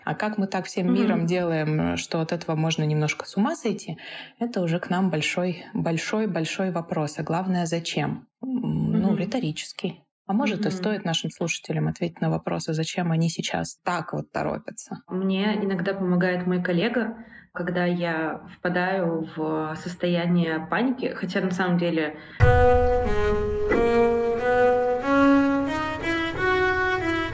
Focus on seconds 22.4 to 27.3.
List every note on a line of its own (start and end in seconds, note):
22.40 23.05 B3
23.05 23.71 G#3
23.74 24.39 A#3
24.39 25.02 B3
25.02 25.67 C#4
25.67 26.00 D#4
26.02 26.35 E4
26.36 27.00 F#4
27.00 27.33 E4